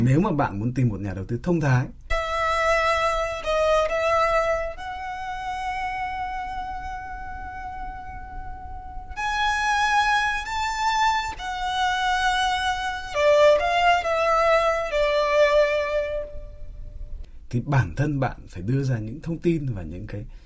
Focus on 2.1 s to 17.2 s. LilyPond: \new Staff \with { instrumentName = "violin" } { \time 4/4 \tempo 4 = 136 e''2. dis''4 | e''2 fis''2~ | fis''1~ | fis''1 |
gis''2. a''4~ | a''4 fis''2.~ | fis''4 d''4 f''4 e''4~ | e''4 d''2. | }